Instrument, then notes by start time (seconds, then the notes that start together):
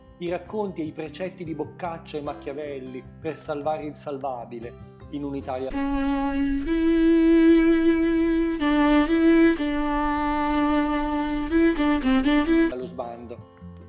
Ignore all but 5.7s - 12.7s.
viola
5.71 C#4
6.66 E4
8.59 D4
9.08 E4
9.57 D4
11.51 E4
11.77 D4
12.02 C4
12.24 D4
12.46 E4